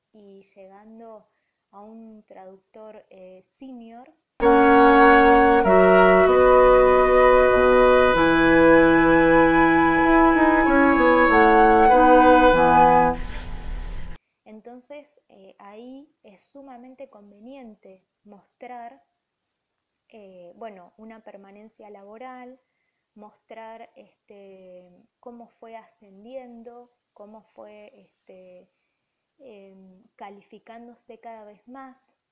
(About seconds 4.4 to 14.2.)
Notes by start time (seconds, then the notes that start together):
4.40 A#3 C#4 C#5 F#5
5.63 F#3 F#4 A#4 E5
6.26 B3 B4 D#5
7.51 B2
8.13 E3 E4 G#5
10.02 E4
10.34 D#4
10.64 C#4 C#5
10.96 B3
11.29 A3 F#5
11.88 B3 D#4 B4
12.52 E3 B3 G#5